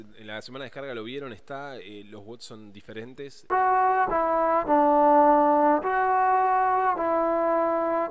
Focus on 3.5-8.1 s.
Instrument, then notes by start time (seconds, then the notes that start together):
trombone
3.50 F#4
4.09 E4
4.66 D4
5.82 F#4
6.96 E4